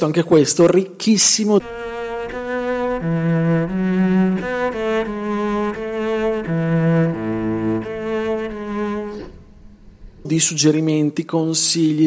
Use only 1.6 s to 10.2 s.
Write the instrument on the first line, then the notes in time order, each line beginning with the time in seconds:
cello
1.60 A#3
2.32 B3
3.01 E3
3.68 F#3
4.41 B3
4.72 A3
5.05 G#3
5.75 A3
6.47 E3
7.13 A2
7.83 A3
8.49 G#3